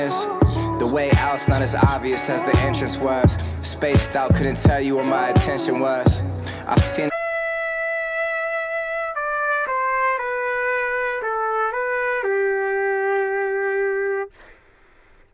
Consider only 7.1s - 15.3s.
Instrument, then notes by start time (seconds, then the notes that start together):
trumpet
7.10 E5
9.15 D5
9.67 C5
10.18 B4
11.22 A4
11.72 B4
12.23 G4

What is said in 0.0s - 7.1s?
is the way out's not as obvious as the entrance was. Spaced out, couldn't tell you where my attention was. I've seen